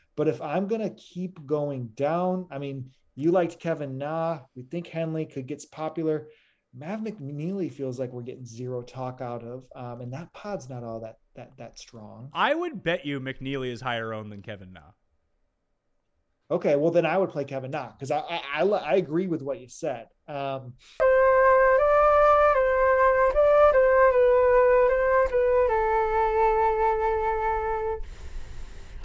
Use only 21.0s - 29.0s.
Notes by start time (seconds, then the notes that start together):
21.00 C5
21.78 D5
22.54 C5
23.33 D5
23.72 C5
24.11 B4
24.89 C5
25.30 B4
25.68 A4